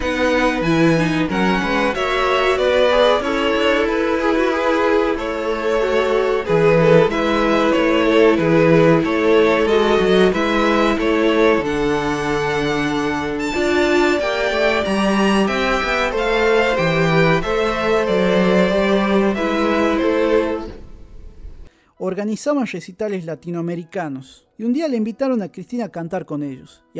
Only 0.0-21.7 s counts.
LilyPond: <<
  \new Staff \with { instrumentName = "violin" } { \time 4/4 \tempo 4 = 93 fis''4 gis''4 fis''4 e''4 | d''4 cis''4 b'2 | cis''2 b'4 e''4 | cis''4 b'4 cis''4 dis''4 |
e''4 cis''4 fis''2~ | fis''8. a''4~ a''16 g''4 ais''4 | g''4 f''4 g''4 e''4 | d''2 e''4 c''4 | }
  \new Staff \with { instrumentName = "violin" } { \time 4/4 b'2 ais'8 b'8 cis''4 | b'4 e'2.~ | e'4 fis'4 gis'8 a'8 b'4~ | b'8 a'8 gis'4 a'2 |
b'4 a'2.~ | a'4 d''2. | e''4 c''4. b'8 c''4~ | c''2 b'4 a'4 | }
  \new Staff \with { instrumentName = "viola" } { \time 4/4 dis'4 e'8 dis'8 cis'4 fis'4~ | fis'8 gis'8 a'4. gis'16 fis'16 gis'4 | a'2 gis'4 e'4~ | e'2. fis'4 |
e'2 d'2~ | d'4 f'4 g'2~ | g'4 a'4 g'4 a'4~ | a'4 g'4 e'2 | }
  \new Staff \with { instrumentName = "cello" } { \time 4/4 b4 e4 fis8 gis8 ais4 | b4 cis'8 d'8 e'2 | a2 e4 gis4 | a4 e4 a4 gis8 fis8 |
gis4 a4 d2~ | d4 d'4 ais8 a8 g4 | c'8 b8 a4 e4 a4 | fis4 g4 gis4 a4 | }
>>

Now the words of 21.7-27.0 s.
organizaban recitales latinoamericanos y un día le invitaron a Cristina a cantar con ellos y